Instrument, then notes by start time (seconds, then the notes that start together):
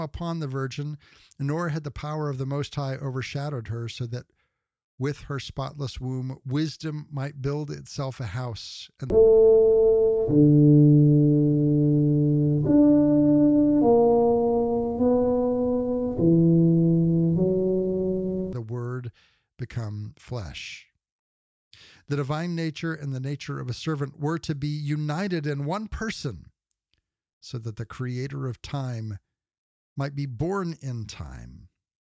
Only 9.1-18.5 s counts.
tuba
9.10 A3
10.28 D3
12.66 D4
13.81 A#3
14.98 B3
16.18 E3
17.36 F#3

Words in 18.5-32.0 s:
the Word become flesh. The divine nature and the nature of a servant were to be united in one person, so that the Creator of time might be born in time,